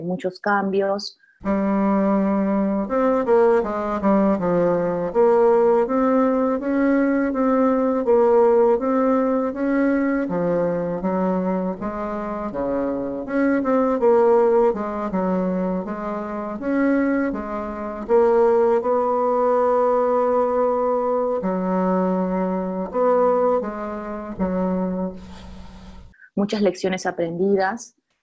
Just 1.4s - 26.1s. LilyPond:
\new Staff \with { instrumentName = "bassoon" } { \time 4/4 \tempo 4 = 81 g2 c'8 ais8 gis8 g8 | f4 ais4 c'4 cis'4 | c'4 ais4 c'4 cis'4 | f4 fis4 gis4 cis4 |
cis'8 c'8 ais4 gis8 fis4 gis8~ | gis8 cis'4 gis4 ais4 b8~ | b2. fis4~ | fis4 b4 gis4 fis4 | }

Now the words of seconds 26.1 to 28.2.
muchas lecciones aprendidas.